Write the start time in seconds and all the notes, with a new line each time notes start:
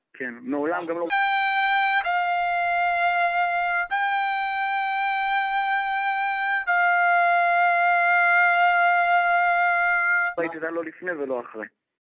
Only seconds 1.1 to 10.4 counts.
1.10 G5
2.04 F5
3.89 G5
6.66 F5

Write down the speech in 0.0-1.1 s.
כן. מעולם גם לא?